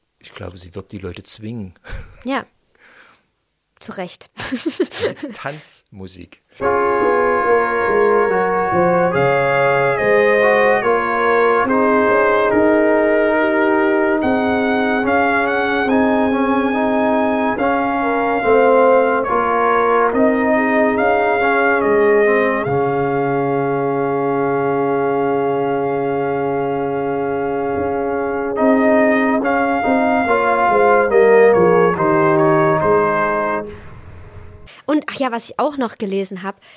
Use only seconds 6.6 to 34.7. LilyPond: <<
  \new Staff \with { instrumentName = "trumpet" } { \time 4/4 \tempo 4 = 71 cis''2. f''4 | dis''4 cis''4 c''4 ais'4~ | ais'4 fis''4 f''8 fis''8 gis''4~ | gis''4 f''2 cis''4 |
dis''4 f''4 dis''4 f''4~ | f''1~ | f''2 dis''4 f''4~ | f''4 dis''8 cis''8 c''8 cis''8 c''4 | }
  \new Staff \with { instrumentName = "horn" } { \time 4/4 gis'4 ais'4. c''8 cis''4 | c''4 ais'4 gis'2 | g'4 gis'2.~ | gis'4. ais'8 c''4 ais'4~ |
ais'8 gis'2.~ gis'8~ | gis'1~ | gis'1 | cis''8 c''8 ais'8 gis'8 g'4 gis'4 | }
  \new Staff \with { instrumentName = "trombone" } { \time 4/4 f'2 fis'4 gis'4~ | gis'8 fis'8 f'4 dis'2~ | dis'2 cis'4 dis'8 cis'8 | dis'4 cis'4 c'4 f'4 |
dis'4. cis'4 c'8 cis'4~ | cis'1~ | cis'2 dis'4 cis'8 dis'8 | f'4 ais4 dis'2 | }
  \new Staff \with { instrumentName = "tuba" } { \time 4/4 cis'8 b8 ais8 gis8 fis8 f8 cis4 | gis4 ais4 c'8 cis'8 dis'4~ | dis'4 c'4 cis'4 c'4~ | c'4 cis'4 a4 ais4 |
c'4 cis'4 gis4 cis4~ | cis1~ | cis4 cis'4 c'4 cis'8 c'8 | ais8 gis8 g8 f8 dis4 gis4 | }
>>